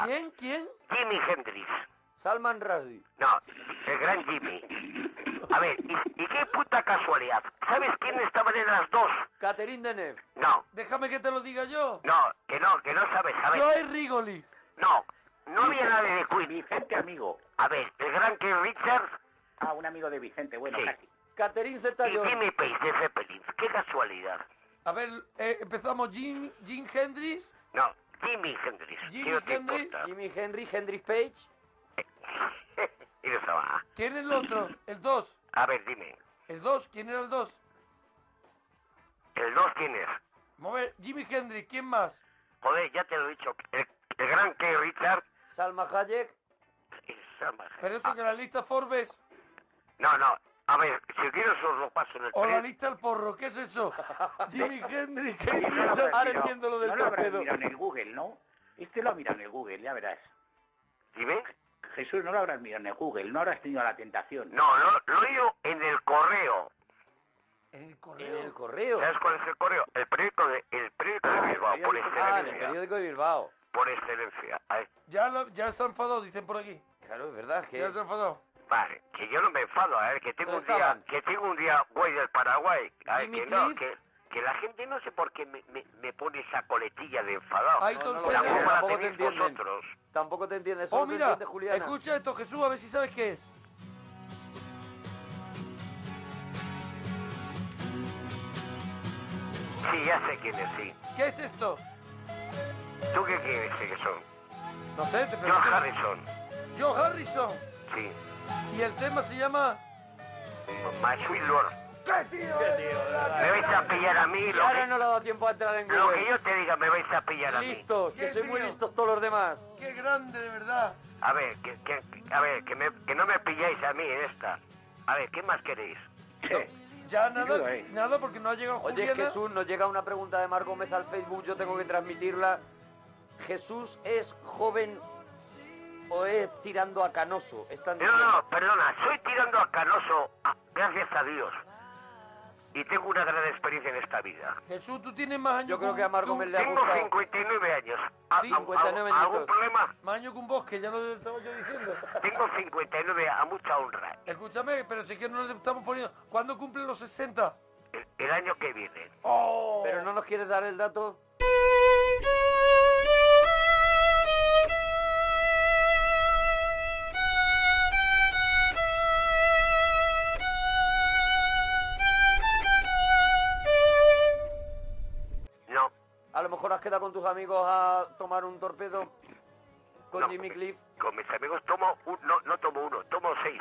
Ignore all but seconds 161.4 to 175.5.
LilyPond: \new Staff \with { instrumentName = "violin" } { \time 4/4 \tempo 4 = 147 b'2 cis''2 | d''4 e''2 dis''4 | e''1~ | e''2 fis''2 |
g''4 fis''4 e''2~ | e''2 fis''2~ | fis''2 g''4 a''8 g''8 | fis''2 d''2 | }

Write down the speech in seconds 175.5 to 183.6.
No. A lo mejor has quedado con tus amigos a tomar un torpedo con no, Jimmy Cliff. Con mis amigos tomo un, no, no tomo uno, tomo seis.